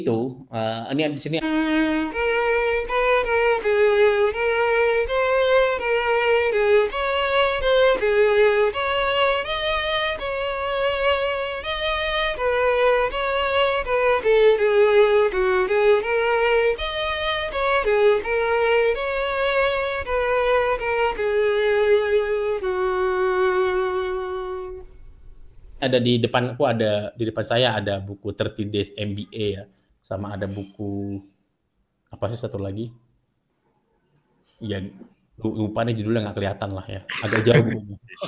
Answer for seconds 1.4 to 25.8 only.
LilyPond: \new Staff \with { instrumentName = "violin" } { \time 4/4 \tempo 4 = 82 dis'4 ais'4 b'8 ais'8 gis'4 | ais'4 c''4 ais'4 gis'8 cis''8~ | cis''8 c''8 gis'4 cis''4 dis''4 | cis''2 dis''4 b'4 |
cis''4 b'8 a'8 gis'4 fis'8 gis'8 | ais'4 dis''4 cis''8 gis'8 ais'4 | cis''4. b'4 ais'8 gis'4~ | gis'4 fis'2. | }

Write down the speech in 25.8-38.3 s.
ada di depanku ada di depan saya ada buku 30 Days MBA ya, sama ada buku apa sih satu lagi? Ya lupa nih judulnya nggak kelihatan lah ya, agak jauh.